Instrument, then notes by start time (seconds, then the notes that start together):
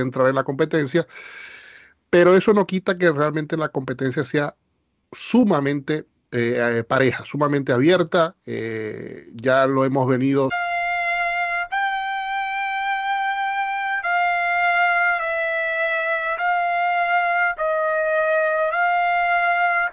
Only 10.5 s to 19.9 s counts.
trumpet
10.50 F5
11.71 G5
14.03 F5
15.20 E5
16.38 F5
17.57 D#5
18.71 F5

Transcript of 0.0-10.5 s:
entrar en la competencia, pero eso no quita que realmente la competencia sea sumamente eh, pareja, sumamente abierta, eh, ya lo hemos venido